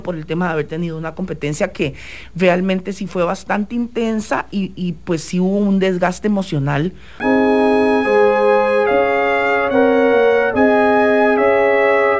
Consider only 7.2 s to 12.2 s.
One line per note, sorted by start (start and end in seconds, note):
7.20 8.05 C4
7.20 8.04 D#4
7.20 8.04 G#4
7.20 8.86 G#5
8.04 8.88 G#3
8.04 9.70 G#4
8.04 8.86 C5
8.86 9.70 C#4
8.86 10.53 C#5
8.86 9.69 F5
9.69 10.11 C4
9.69 10.53 A#4
9.69 10.53 F#5
10.11 10.53 A#3
10.53 11.37 C4
10.53 12.19 G#4
10.53 11.36 D#5
10.53 11.36 G#5
11.36 12.19 C#4
11.36 12.19 C#5
11.36 12.19 E5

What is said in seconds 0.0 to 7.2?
por el tema de haber tenido una competencia que realmente sí fue bastante intensa y, pues sí hubo un desgaste emocional